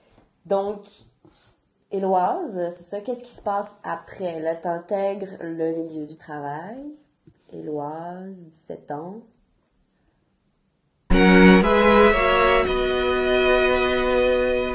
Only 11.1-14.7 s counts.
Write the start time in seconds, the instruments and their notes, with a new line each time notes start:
11.10 cello F#3, viola C#4, violin A#4 F#5
11.61 cello G#3, viola G#4, violin B4 E5
12.12 cello A#3, viola F#4, violin C#5
12.65 cello B3, violin B4 D#5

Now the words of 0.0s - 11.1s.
Donc, Éloise, c'est ça. Qu'est-ce qui se passe après? Là, t'intègres le milieu du travail. Éloise, 17 ans.